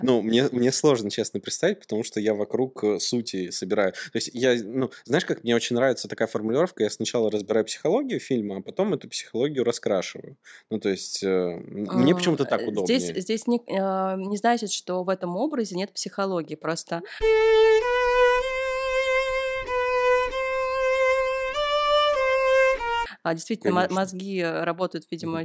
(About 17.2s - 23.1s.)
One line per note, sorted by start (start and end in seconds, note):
17.21 17.81 A4
17.81 18.41 B4
18.41 19.65 C5
19.66 20.28 B4
20.31 21.54 C5
21.54 22.14 D5
22.14 22.76 C5
22.78 23.06 A#4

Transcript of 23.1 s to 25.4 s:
э, действительно Конечно. мозги работают, видимо, mm-hmm.